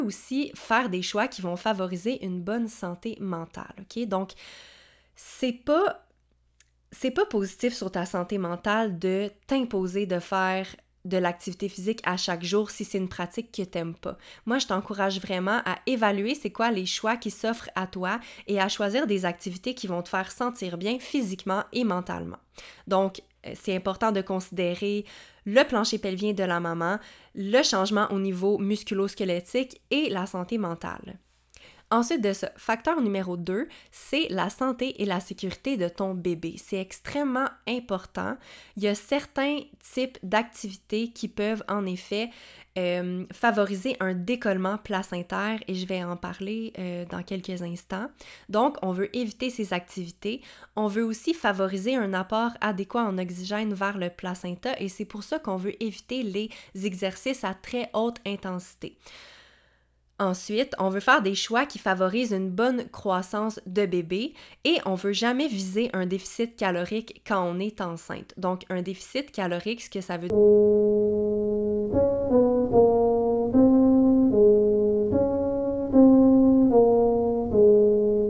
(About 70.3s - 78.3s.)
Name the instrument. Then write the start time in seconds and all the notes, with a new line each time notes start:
tuba
70.30 G#3
71.92 C#4
72.30 B3
72.71 A#3
73.53 C4
74.30 G#3
75.11 C#4
75.92 C4
76.70 A#3
77.51 G#3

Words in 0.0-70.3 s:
aussi faire des choix qui vont favoriser une bonne santé mentale? Donc, c'est pas c'est pas positif sur ta santé mentale de t'imposer de faire de l'activité physique à chaque jour si c'est une pratique que t'aimes pas. Moi, je t'encourage vraiment à évaluer c'est quoi les choix qui s'offrent à toi et à choisir des activités qui vont te faire sentir bien physiquement et mentalement. Donc, euh, c'est important de considérer le plancher pelvien de la maman, le changement au niveau musculo-squelettique et la santé mentale. Ensuite de ce facteur numéro 2, c'est la santé et la sécurité de ton bébé. C'est extrêmement important. Il y a certains types d'activités qui peuvent en effet euh, favoriser un décollement placentaire et je vais en parler euh, dans quelques instants. Donc, on veut éviter ces activités. On veut aussi favoriser un apport adéquat en oxygène vers le placenta et c'est pour ça qu'on veut éviter les exercices à très haute intensité. Ensuite, on veut faire des choix qui favorisent une bonne croissance de bébé et on veut jamais viser un déficit calorique quand on est enceinte. Donc, un déficit calorique, ce que ça veut